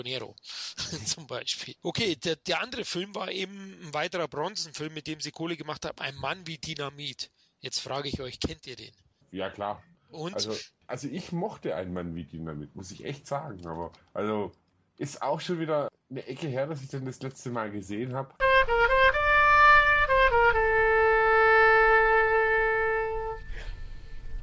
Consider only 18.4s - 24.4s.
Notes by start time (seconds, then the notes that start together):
18.40 C5
18.67 A#4
18.88 C5
19.12 D5
20.08 C5
20.30 A#4
20.53 A4